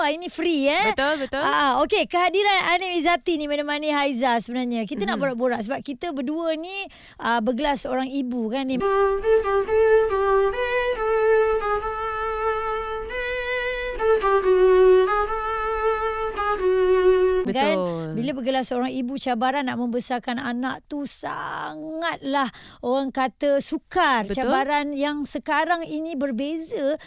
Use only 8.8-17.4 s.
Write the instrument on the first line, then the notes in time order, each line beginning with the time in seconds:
viola
8.80 G4
9.22 A4
9.43 G4
9.67 A4
10.09 G4
10.52 B4
10.96 A4
11.60 G#4
11.81 A4
13.09 B4
13.98 A4
14.21 G4
14.43 F#4
15.07 G#4
15.27 A4
16.37 G#4
16.58 F#4